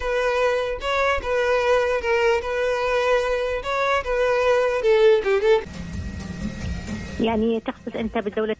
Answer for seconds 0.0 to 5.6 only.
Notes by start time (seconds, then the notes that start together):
0.00 B4
0.80 C#5
1.22 B4
2.01 A#4
2.41 B4
3.63 C#5
4.04 B4
4.81 A4
5.24 G4
5.41 A4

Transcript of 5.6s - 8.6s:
يعني تقصد أنت بالدولة